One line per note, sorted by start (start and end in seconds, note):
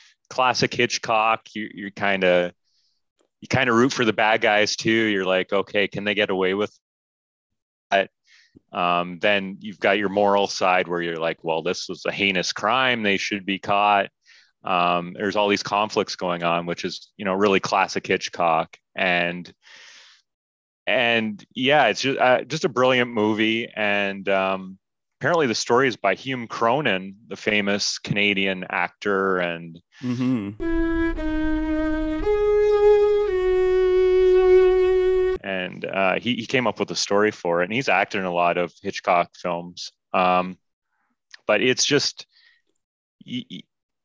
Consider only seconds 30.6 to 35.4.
30.60 31.13 E4
31.17 32.22 D#4
32.22 33.27 G#4
33.27 35.36 F#4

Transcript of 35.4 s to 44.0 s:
and uh, he he came up with a story for it, and he's acted in a lot of Hitchcock films. Um, but it's just you,